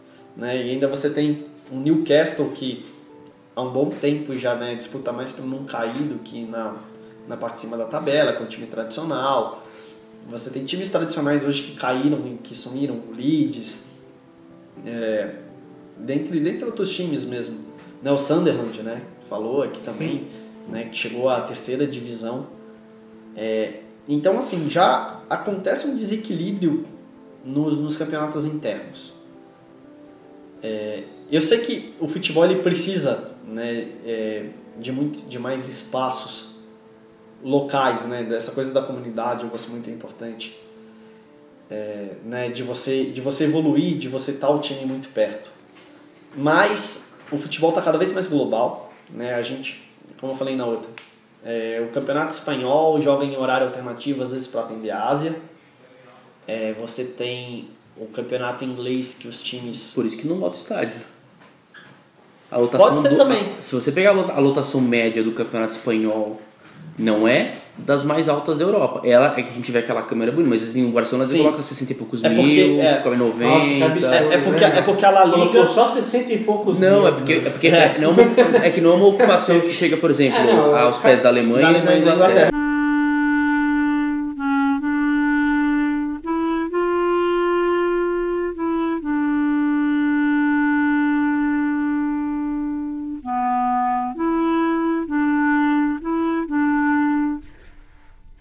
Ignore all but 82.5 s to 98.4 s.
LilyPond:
\new Staff \with { instrumentName = "clarinet" } { \time 4/4 \tempo 4 = 129 d'1 | cis'4 d'2. | e'4 f'2.~ | f'4 e'4 d'2~ |
d'1~ | d'2. b4~ | b4 e'2 d'4~ | d'4 e'4 d'2 | }